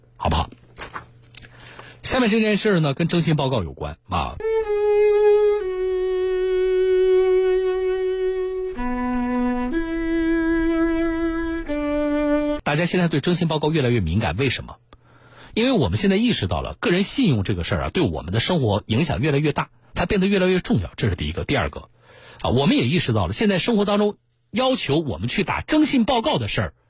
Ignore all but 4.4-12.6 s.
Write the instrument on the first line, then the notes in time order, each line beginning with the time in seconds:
viola
4.40 A4
4.64 G#4
5.60 F#4
8.75 B3
9.72 E4
11.67 D4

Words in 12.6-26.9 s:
大家现在对征信报告越来越敏感，为什么？因为我们现在意识到了个人信用这个事儿啊，对我们的生活影响越来越大，它变得越来越重要。这是第一个。第二个，啊，我们也意识到了，现在生活当中要求我们去打征信报告的事儿